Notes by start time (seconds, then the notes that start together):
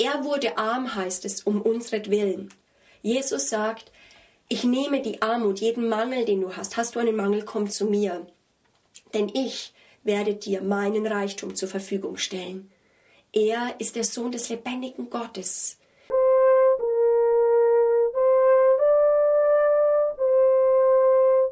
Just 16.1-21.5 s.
16.10 C5
16.79 A#4
18.13 C5
18.78 D5
20.17 C5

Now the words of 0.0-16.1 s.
Er wurde arm, heißt es, um unsretwillen. Jesus sagt, ich nehme die Armut, jeden Mangel, den du hast. Hast du einen Mangel, komm zu mir. Denn ich werde dir meinen Reichtum zur Verfügung stellen. Er ist der Sohn des lebendigen Gottes.